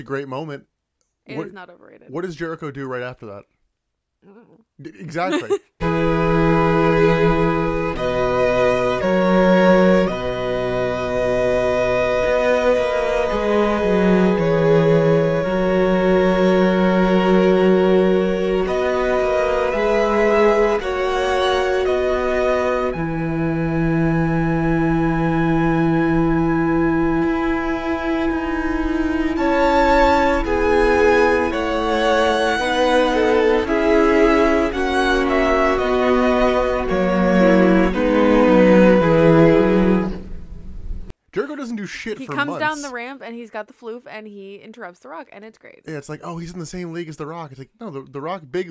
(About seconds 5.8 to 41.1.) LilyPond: <<
  \new Staff \with { instrumentName = "violin" } { \time 4/4 \tempo 4 = 56 b'2 dis''4 cis''4 | dis''1 | cis''1 | dis''4 e''4 fis''4 dis''4 |
gis''1~ | gis''2 a''4 gis''4 | fis''2 e''4 fis''8 e''8 | dis''4 cis''4 b'2 | }
  \new Staff \with { instrumentName = "violin" } { \time 4/4 gis'2 b'4 ais'4 | b'1~ | b'4 ais'2. | b'2 cis''4 b'4~ |
b'1~ | b'2 cis''4 gis'4 | cis''4 b'8 a'8 gis'4 fis'4~ | fis'4. e'8 dis'4 gis'4 | }
  \new Staff \with { instrumentName = "viola" } { \time 4/4 e'2 fis'2~ | fis'2. gis'4~ | gis'4 fis'2.~ | fis'4 gis'4 fis'2 |
e'1~ | e'1~ | e'4 dis'4 e'4 cis'4 | b4 ais4 b4 e'4 | }
  \new Staff \with { instrumentName = "cello" } { \time 4/4 e2 b,4 fis4 | b,2 b8 ais8 gis8 fis8 | e4 fis2. | b8 ais8 gis4 ais4 b4 |
e1 | e'4 dis'4 cis'4 b4 | a4 b4 cis'4 ais4 | b4 fis4 gis8 fis8 e8 fis8 | }
>>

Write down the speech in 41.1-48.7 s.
Jericho doesn't do shit he comes months. down the ramp and he's got the floof and he interrupts the Rock and it's great. Yeah, it's like, oh, he's in the same league as The Rock. It's like, no, The, the Rock big